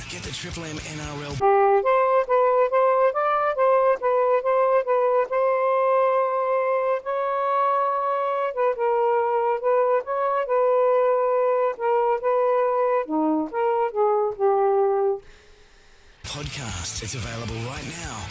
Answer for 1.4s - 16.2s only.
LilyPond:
\new Staff \with { instrumentName = "saxophone" } { \time 4/4 \tempo 4 = 139 g'4 c''4 b'4 c''4 | d''4 c''4 b'4 c''4 | b'4 c''2.~ | c''4 cis''2.~ |
cis''8 b'8 ais'2 b'4 | cis''4 b'2. | ais'4 b'2 dis'4 | ais'4 gis'4 g'2 | }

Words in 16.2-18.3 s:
podcast. It's available right now